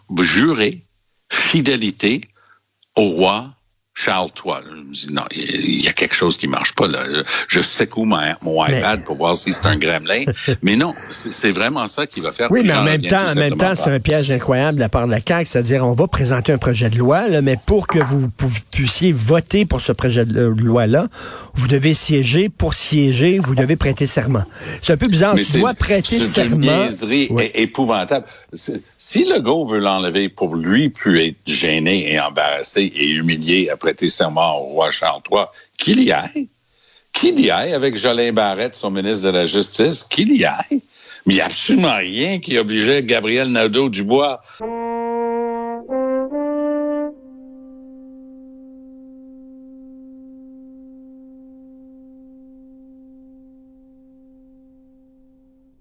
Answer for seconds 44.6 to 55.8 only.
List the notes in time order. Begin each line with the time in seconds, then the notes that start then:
44.60 A#3
45.88 C4
46.29 D4
47.14 C4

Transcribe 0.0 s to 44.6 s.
jurer fidélité au roi Charles III. Je me dis, non, il y a quelque chose qui marche pas. Là. Je secoue ma- mon Mais- iPad pour voir si c'est un gremlin. mais non, c'est c'est vraiment ça qu'il va faire. Oui, puis mais en même temps, en même temps, c'est un piège incroyable de la part de la CAQ, c'est-à-dire on va présenter un projet de loi, là, mais pour que vous, puissiez voter pour ce projet de loi-là, vous devez siéger. Pour siéger, vous devez prêter serment. C'est un peu bizarre. Mais tu c'est- dois prêter C'est une serment. niaiserie Oui. é- épouvantable. C'est- Si le gars veut l'enlever pour lui plus être gêné et embarrassé et humilié à prêter serment au roi Charles III, qu'il y aille. Qu'il y aille avec Jolin Barrette, son ministre de la Justice, qu'il y aille. Mais il n'y a absolument rien qui obligeait Gabriel Nadeau-Dubois